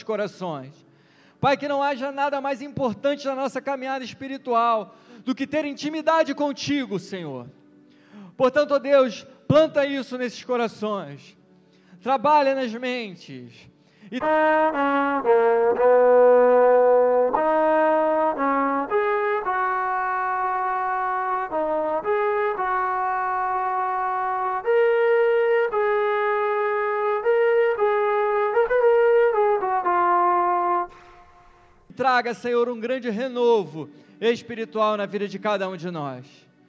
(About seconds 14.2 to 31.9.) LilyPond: \new Staff \with { instrumentName = "trombone" } { \time 4/4 \tempo 4 = 115 dis'4 cis'4 ais4 b4~ | b2 dis'2 | cis'4 gis'4 fis'2~ | fis'2 dis'4 gis'4 |
fis'1 | ais'2 gis'2~ | gis'4 ais'4 gis'4. ais'16 b'16 | ais'4 gis'8 fis'8 f'2 | }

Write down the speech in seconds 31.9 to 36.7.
traga, Senhor, um grande renovo espiritual na vida de cada um de nós,